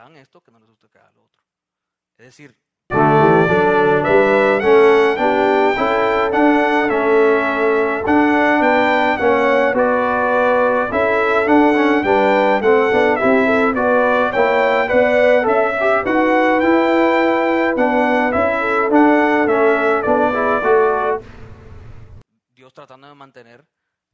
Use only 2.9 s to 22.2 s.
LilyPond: <<
  \new Staff \with { instrumentName = "trumpet" } { \time 4/4 \tempo 4 = 105 d''2 e''4 fis''4 | g''2 fis''4 e''4~ | e''4 fis''4 g''4 fis''4 | d''2 e''4 fis''4 |
g''4 fis''4 e''4 d''4 | g''4 fis''4 e''4 fis''4 | g''2 fis''4 e''4 | fis''4 e''4 d''2 | }
  \new Staff \with { instrumentName = "horn" } { \time 4/4 fis'8 g'8 a'4 b'4 a'4 | g'4 a'2.~ | a'2 b'4 cis''4 | b'2 a'2 |
b'4 a'4 g'8 a'8 b'4 | cis''4 d''4 e''4 b'4~ | b'2.~ b'8 a'8~ | a'2~ a'8 gis'8 a'4 | }
  \new Staff \with { instrumentName = "trombone" } { \time 4/4 a4 d'2 cis'4 | d'4 e'4 d'4 cis'4~ | cis'4 d'2 cis'4 | fis'2 e'4 d'8 cis'8 |
d'4 c'8 d'8 e'4 fis'4 | e'4 b'4 a'8 g'8 fis'4 | e'2 d'4 e'4 | d'4 cis'4 d'8 e'8 fis'4 | }
  \new Staff \with { instrumentName = "tuba" } { \time 4/4 d8 e8 fis4 g4 a4 | b4 cis'4 d'4 a4~ | a4 d'4 b4 ais4 | b2 cis'4 d'4 |
g4 a8 b8 c'4 b4 | ais4 b4 cis'4 dis'4 | e'2 b4 cis'4 | d'4 a4 b4 a4 | }
>>